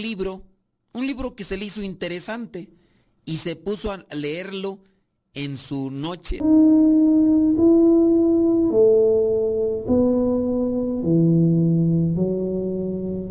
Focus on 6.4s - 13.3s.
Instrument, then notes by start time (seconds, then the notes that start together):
tuba
6.40 D#4
7.57 E4
8.70 A3
9.87 B3
11.03 E3
12.15 F#3